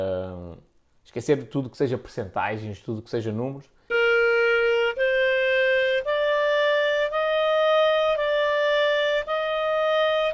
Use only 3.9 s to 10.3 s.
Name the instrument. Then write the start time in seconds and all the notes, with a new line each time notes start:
clarinet
3.90 A#4
4.96 C5
6.04 D5
7.10 D#5
8.16 D5
9.26 D#5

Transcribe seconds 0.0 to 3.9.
Esquecer de tudo que seja percentagens, tudo que seja números